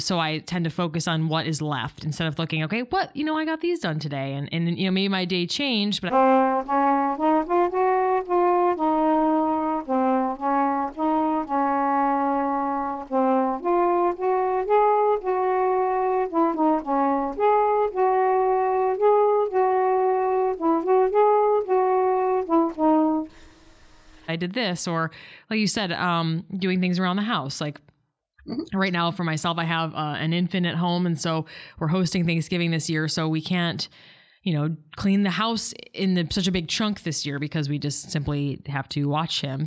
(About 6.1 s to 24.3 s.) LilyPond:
\new Staff \with { instrumentName = "saxophone" } { \time 4/4 \tempo 4 = 112 c'4 cis'4 dis'8 f'8 fis'4 | f'4 dis'2 c'4 | cis'4 dis'4 cis'2~ | cis'4 c'4 f'4 fis'4 |
gis'4 fis'2 e'8 dis'8 | cis'4 gis'4 fis'2 | gis'4 fis'2 e'8 fis'8 | gis'4 fis'4. e'8 dis'4 | }